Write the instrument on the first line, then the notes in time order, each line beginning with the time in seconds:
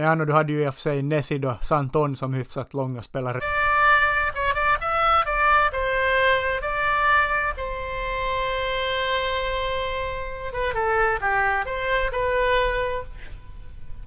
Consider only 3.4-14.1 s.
oboe
3.40 D5
4.35 C#5
4.54 D5
4.81 E5
5.25 D5
5.72 C5
6.61 D5
7.57 C5
10.52 B4
10.74 A4
11.20 G4
11.65 C5
12.12 B4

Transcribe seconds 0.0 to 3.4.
Ja, du hade ju i och för sig Nesid och Santon som hyfsat långa spelare